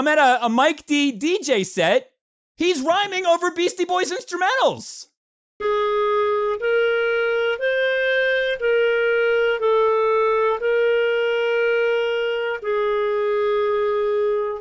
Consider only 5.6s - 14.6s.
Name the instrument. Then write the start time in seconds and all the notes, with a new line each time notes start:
clarinet
5.60 G#4
6.60 A#4
7.58 C5
8.59 A#4
9.59 A4
10.60 A#4
12.61 G#4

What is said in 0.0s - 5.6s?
I'm at a, a Mike D DJ set. He's rhyming over Beastie Boys instrumentals.